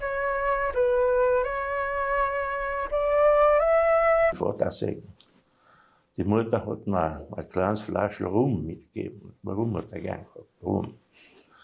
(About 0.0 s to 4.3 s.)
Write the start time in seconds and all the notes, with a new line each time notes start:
0.00 C#5
0.74 B4
1.44 C#5
2.91 D5
3.59 E5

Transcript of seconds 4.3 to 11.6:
Vater sägen. Die Mutter hat mir ein kleines Flaschel Rum mitgegeben. Warum hat er gern gehabt? Rum.